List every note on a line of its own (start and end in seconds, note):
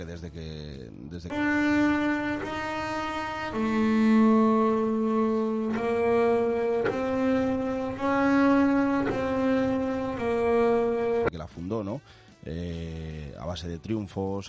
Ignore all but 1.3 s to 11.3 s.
1.30 2.41 D4
2.43 3.53 D#4
3.53 5.75 A3
5.75 6.87 A#3
6.88 7.96 C4
7.96 9.07 C#4
9.09 10.17 C4
10.17 11.28 A#3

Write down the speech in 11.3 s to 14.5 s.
que la fundó, ¿no? Eh, a base de triunfos,